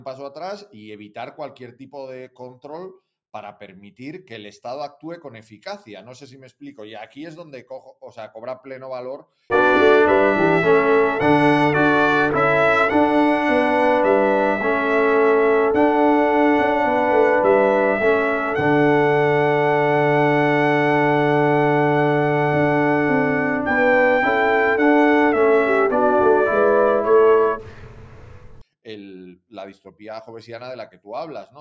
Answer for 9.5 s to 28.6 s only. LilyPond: <<
  \new Staff \with { instrumentName = "trumpet" } { \time 4/4 \tempo 4 = 106 d''4 e''2 fis''4 | d''4 e''4 fis''2 | e''2. fis''4~ | fis''2 e''2 |
fis''1~ | fis''1~ | fis''4 g''2 fis''4 | e''4 d''2 cis''4 | }
  \new Staff \with { instrumentName = "horn" } { \time 4/4 fis'4 b'8 g'8 a'2~ | a'2. b'4~ | b'4 a'2.~ | a'4 b'2 a'4~ |
a'1~ | a'1~ | a'4 b'4 a'2~ | a'8 g'8 fis'4 b'4 a'4 | }
  \new Staff \with { instrumentName = "trombone" } { \time 4/4 d'2 cis'4 d'4 | fis'4 e'4 d'2~ | d'4 cis'2 d'4~ | d'2. cis'4 |
d'1~ | d'1~ | d'2 e'4 d'4 | cis'4 d'4 e'2 | }
  \new Staff \with { instrumentName = "tuba" } { \time 4/4 b8 a8 g8 e8 a4 d4 | d'4 cis'4 d'4 b4 | g4 a2 d'4~ | d'8 cis'8 b8 a8 g4 a4 |
d1~ | d2. d'4 | c'4 b4 cis'4 d'4 | a4 b8 a8 gis4 a4 | }
>>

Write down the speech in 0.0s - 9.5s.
paso atrás y evitar cualquier tipo de control para permitir que el Estado actúe con eficacia. No sé si me explico. Y aquí es donde cojo, o sea, cobra pleno valor